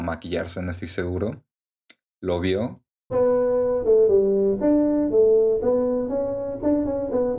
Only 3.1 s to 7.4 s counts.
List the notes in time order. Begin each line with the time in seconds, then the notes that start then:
3.10 B3
3.84 A3
4.08 G3
4.60 D4
5.10 A3
5.62 B3
6.08 C#4
6.62 D4
6.85 C#4
7.11 B3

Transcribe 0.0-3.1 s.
maquillarse, no estoy seguro. Lo vio,